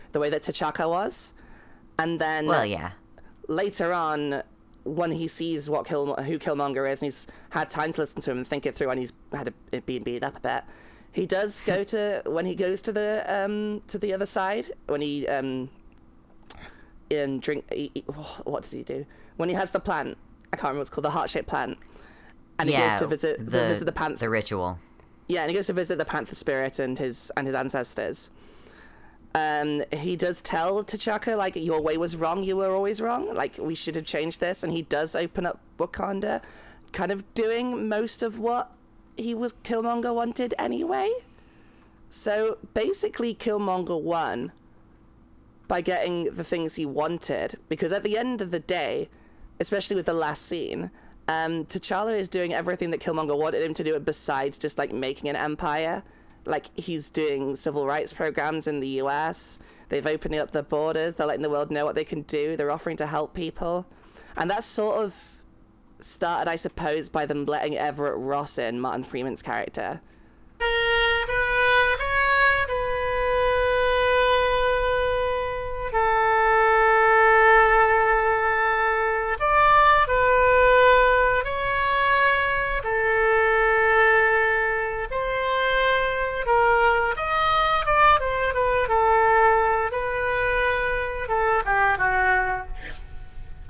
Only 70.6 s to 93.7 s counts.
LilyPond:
\new Staff \with { instrumentName = "oboe" } { \time 4/4 \tempo 4 = 87 ais'4 b'4 cis''4 b'4~ | b'2.~ b'8. a'16~ | a'1~ | a'8. d''4 b'2 cis''16~ |
cis''4.~ cis''16 a'2~ a'16~ | a'4 c''2 ais'4 | dis''4 d''8 c''8 b'8 a'4. | b'2 a'8 g'8 fis'4 | }